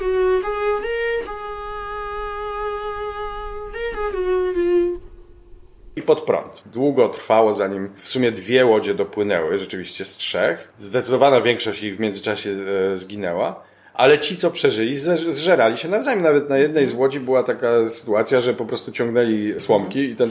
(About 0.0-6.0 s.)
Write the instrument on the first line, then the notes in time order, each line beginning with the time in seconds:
viola
0.00 F#4
0.42 G#4
0.83 A#4
1.25 G#4
3.74 A#4
3.94 G#4
4.13 F#4
4.54 F4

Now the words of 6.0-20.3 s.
i pod prąd. Długo trwało, zanim w sumie dwie łodzie dopłynęły, rzeczywiście z trzech. Zdecydowana większość ich w międzyczasie e, zginęła. Ale ci, co przeżyli, zżerali się nawzajem. Nawet na jednej z łodzi była taka sytuacja, że po prostu ciągnęli słomki i ten,